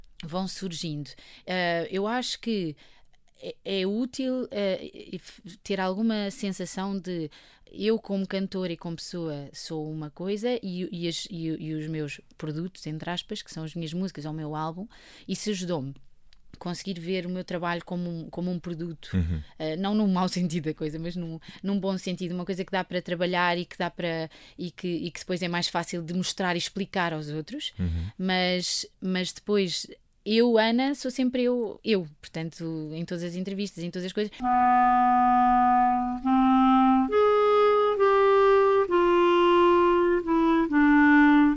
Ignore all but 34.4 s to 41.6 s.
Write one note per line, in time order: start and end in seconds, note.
34.40 36.19 B3
36.22 37.09 C4
37.09 37.97 G#4
37.97 38.86 G4
38.88 40.22 F4
40.22 40.67 E4
40.68 41.56 D4